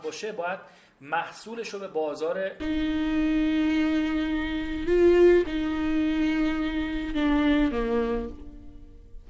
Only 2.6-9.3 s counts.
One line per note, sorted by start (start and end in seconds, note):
2.60 4.86 D#4
4.86 5.44 F4
5.46 7.14 D#4
7.14 7.71 D4
7.71 8.28 A#3